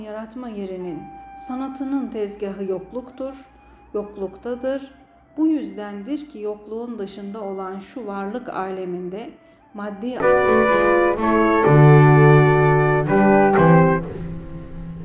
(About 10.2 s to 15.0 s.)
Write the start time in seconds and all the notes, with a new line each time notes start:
10.20 B3 F#4 B4 D5
10.46 A3
10.69 G#3 F4
11.16 A3 E4 A4 C#5
11.63 D3 F#4 D5
13.07 G3 D4 G4 B4
13.55 E3 C4 C5